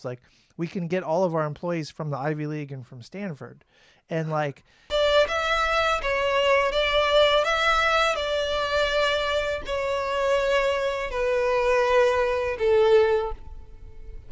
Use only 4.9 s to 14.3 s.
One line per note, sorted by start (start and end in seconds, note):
4.90 5.27 D5
5.27 6.00 E5
6.02 6.71 C#5
6.71 7.44 D5
7.44 8.15 E5
8.15 9.62 D5
9.66 11.11 C#5
11.11 12.57 B4
12.58 13.31 A4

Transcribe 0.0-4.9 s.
Like, we can get all of our employees from the Ivy League and from Stanford. And, like,